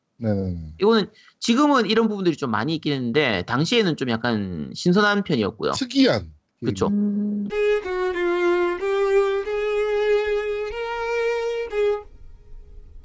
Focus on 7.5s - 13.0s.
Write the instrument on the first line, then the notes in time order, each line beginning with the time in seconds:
violin
7.50 G#4
7.84 F#4
8.14 F4
8.79 G4
9.45 G#4
10.71 A#4
11.70 G#4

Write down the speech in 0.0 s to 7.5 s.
네네네. 이거는 지금은 이런 부분들이 좀 많이 있긴 했는데 당시에는 좀 약간 신선한 편이었고요. 특이한. 그쵸. 음.